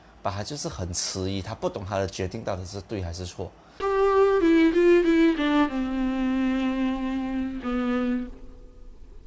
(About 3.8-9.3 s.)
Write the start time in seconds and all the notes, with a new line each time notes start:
3.80 G4
4.40 E4
4.73 F4
5.04 E4
5.36 D4
5.68 C4
7.63 B3